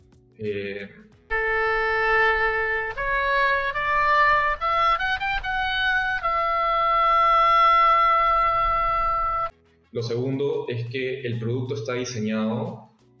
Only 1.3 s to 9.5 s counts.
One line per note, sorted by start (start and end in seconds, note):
1.30 2.94 A4
2.96 3.74 C#5
3.74 4.56 D5
4.60 4.98 E5
4.98 5.19 F#5
5.19 5.39 G5
5.43 6.22 F#5
6.22 9.50 E5